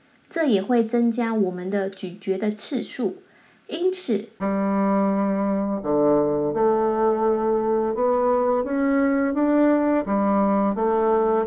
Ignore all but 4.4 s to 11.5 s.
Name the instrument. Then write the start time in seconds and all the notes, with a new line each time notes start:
bassoon
4.40 G3
5.82 D3
6.53 A3
7.95 B3
8.64 C#4
9.34 D4
10.05 G3
10.75 A3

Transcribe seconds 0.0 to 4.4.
这也会增加我们的咀嚼的次数，因此。